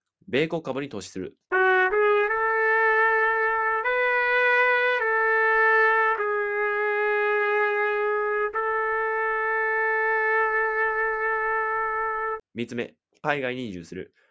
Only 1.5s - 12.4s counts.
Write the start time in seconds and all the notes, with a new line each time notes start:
1.52 F#4
1.91 G#4
2.28 A4
3.83 B4
5.00 A4
6.18 G#4
8.53 A4